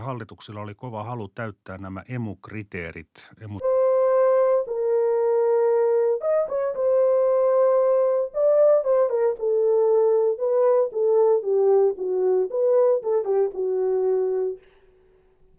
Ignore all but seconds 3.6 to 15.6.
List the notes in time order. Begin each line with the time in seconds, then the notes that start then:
3.60 C5
4.67 A#4
6.21 D#5
6.48 C#5
6.74 C5
8.33 D5
8.84 C5
9.09 A#4
9.39 A4
10.38 B4
10.92 A4
11.42 G4
11.97 F#4
12.50 B4
13.02 A4
13.24 G4
13.53 F#4